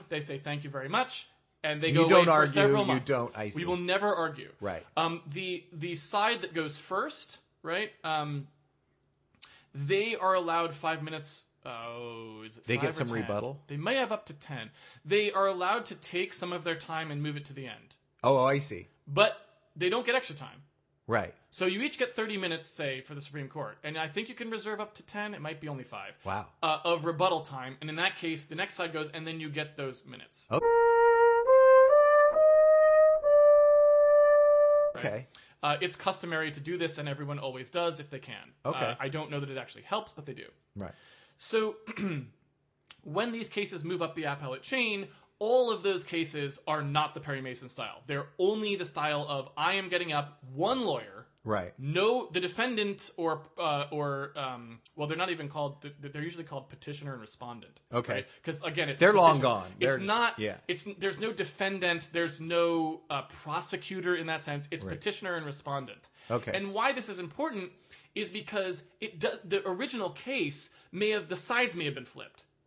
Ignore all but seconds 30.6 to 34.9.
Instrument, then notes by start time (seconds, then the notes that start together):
horn
30.60 A#4
31.45 C5
31.88 D5
32.33 D#5
33.22 D5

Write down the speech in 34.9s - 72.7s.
Okay. Uh, it's customary to do this, and everyone always does if they can. Okay. Uh, I don't know that it actually helps, but they do. Right. So when these cases move up the appellate chain, all of those cases are not the Perry Mason style. They're only the style of I am getting up one lawyer Right. no the defendant or uh, or um, well they're not even called they're usually called petitioner and respondent Okay. because again it's They're long gone. it's They're- not yeah. it's there's no defendant there's no uh, prosecutor in that sense it's Right. petitioner and respondent Okay. and why this is important is because it does the original case may have the sides may have been flipped